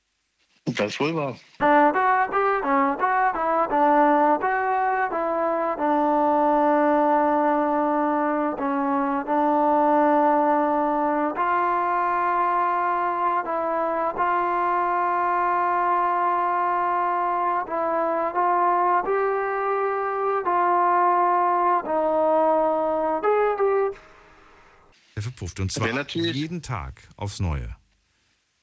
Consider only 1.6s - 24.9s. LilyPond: \new Staff \with { instrumentName = "trombone" } { \time 4/4 \tempo 4 = 86 d'8 fis'8 g'8 cis'8 fis'8 e'8 d'4 | fis'4 e'4 d'2~ | d'2 cis'4 d'4~ | d'2 f'2~ |
f'4 e'4 f'2~ | f'2. e'4 | f'4 g'2 f'4~ | f'4 dis'2 gis'8 g'8 | }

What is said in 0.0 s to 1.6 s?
Das ist wohl wahr.